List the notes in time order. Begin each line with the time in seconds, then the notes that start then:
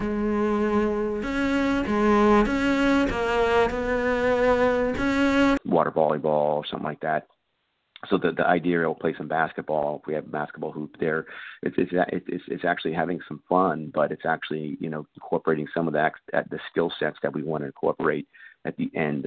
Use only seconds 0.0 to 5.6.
0.00 G#3
1.22 C#4
1.86 G#3
2.46 C#4
3.09 A#3
3.70 B3
4.97 C#4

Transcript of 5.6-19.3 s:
water volleyball or something like that so the the idea we'll play some basketball if we have a basketball hoop there it's it's it's it's actually having some fun but it's actually you know incorporating some of the the skill sets that we want to incorporate at the end